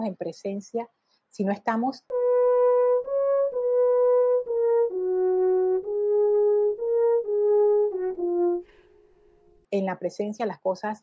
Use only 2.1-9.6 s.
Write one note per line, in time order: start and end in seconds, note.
2.10 3.03 B4
3.04 3.51 C#5
3.52 4.45 B4
4.46 4.89 A#4
4.89 5.83 F#4
5.83 6.76 G#4
6.78 7.24 A#4
7.24 7.91 G#4
7.91 8.14 F#4
8.17 8.63 F4